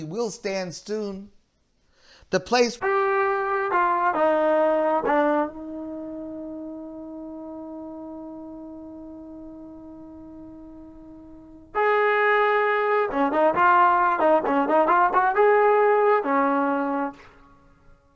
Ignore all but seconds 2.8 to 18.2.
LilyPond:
\new Staff \with { instrumentName = "trombone" } { \time 4/4 \tempo 4 = 134 g'2 f'4 dis'4~ | dis'4 d'4 dis'2~ | dis'1~ | dis'1~ |
dis'1 | gis'2. cis'8 dis'8 | f'4. dis'8 cis'8 dis'8 f'8 fis'8 | gis'2 cis'2 | }